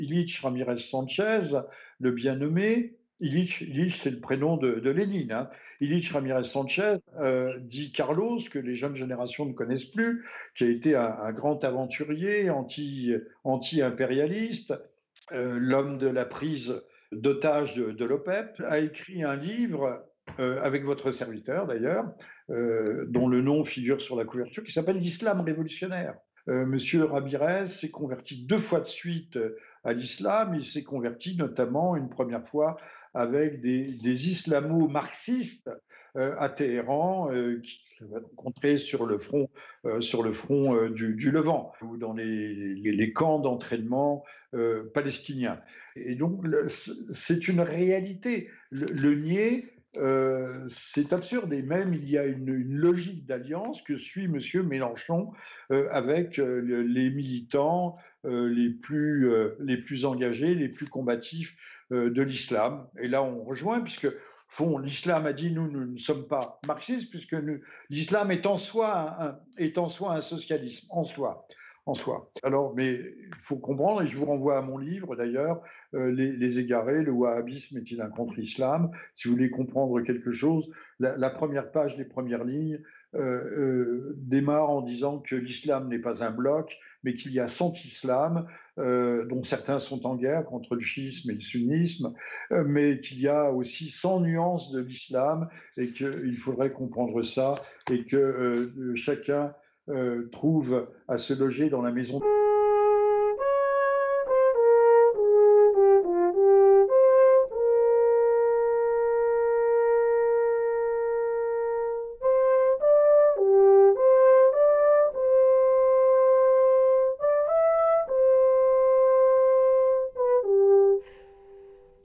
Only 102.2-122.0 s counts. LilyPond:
\new Staff \with { instrumentName = "horn" } { \time 4/4 \tempo 4 = 102 gis'2 cis''4. c''8 | ais'4 gis'4 g'8 f'8 g'4 | c''4 ais'2.~ | ais'1~ |
ais'4 c''4 d''4 g'4 | c''4 d''4 c''2~ | c''4. d''8 e''4 c''4~ | c''2~ c''8 b'8 g'4 | }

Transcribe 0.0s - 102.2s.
Illich Ramirez Sanchez, le bien nommé, Illich, c'est le prénom de, Lénine. Hein. Illich Ramirez Sanchez euh, dit Carlos, que les jeunes générations ne connaissent plus, qui a été un, grand aventurier anti, anti-impérialiste, euh, l'homme de la prise d'otages de, l'OPEP, a écrit un livre euh, avec votre serviteur d'ailleurs, dont le nom figure sur la couverture, qui s'appelle l'islam révolutionnaire. Euh, Monsieur Rabirez s'est converti deux fois de suite à l'islam. Il s'est converti notamment une première fois avec des, des islamo-marxistes euh, à Téhéran, euh, qui va rencontrer sur le front, euh, sur le front euh, du, du, Levant ou dans les, les, les camps d'entraînement euh, palestiniens. Et donc c'est une réalité. Le, le nier, euh, c'est absurde. Et même, il y a une, une logique d'alliance que suit Monsieur Mélenchon euh, avec euh, les militants les, plus, les plus engagés, les plus combatifs de l'islam. Et là, on rejoint, puisque fond, l'islam a dit nous, nous ne sommes pas marxistes, puisque l'islam est en soi est en soi un socialisme, en soi en soi. Alors, mais il faut comprendre, et je vous renvoie à mon livre d'ailleurs, euh, les, les, égarés, le wahhabisme est-il un contre-islam? Si vous voulez comprendre quelque chose, la, la première page, les premières lignes euh, euh, démarre en disant que l'islam n'est pas un bloc, mais qu'il y a 100 islams, euh, dont certains sont en guerre contre le chiisme et le sunnisme, euh, mais qu'il y a aussi 100 nuances de l'islam et qu'il faudrait comprendre ça et que euh, chacun euh, trouve à se loger dans la maison